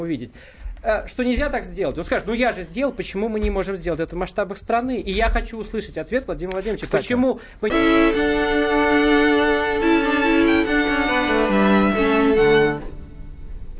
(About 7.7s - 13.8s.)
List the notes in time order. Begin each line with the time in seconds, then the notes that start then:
7.70 C#4 E4 A4 E5
8.14 D4 F#5
9.80 C#4 E4 A5
10.04 D4
10.24 E4
10.46 G5
10.64 D4 F#5
10.88 C#4
11.08 B3 B4
11.28 A3
11.48 G3 E5
11.94 A3 C#4 A4
12.35 D3 A3 F#5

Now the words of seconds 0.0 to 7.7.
увидеть, э, что нельзя так сделать, он скажет, ну я же сделал, почему мы не можем сделать это в масштабах страны? И я хочу услышать ответ Владимира Владимировича, Кстати. почему мы